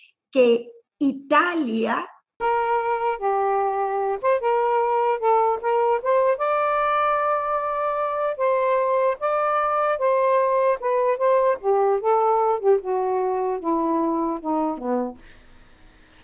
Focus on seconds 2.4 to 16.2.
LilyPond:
\new Staff \with { instrumentName = "saxophone" } { \time 4/4 \tempo 4 = 150 ais'2 g'2~ | g'8 c''8 ais'2 a'4 | ais'4 c''4 d''2~ | d''2. c''4~ |
c''4 d''2 c''4~ | c''4 b'4 c''4 g'4 | a'4. g'8 fis'2 | e'2 dis'4 b4 | }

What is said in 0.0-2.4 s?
que Italia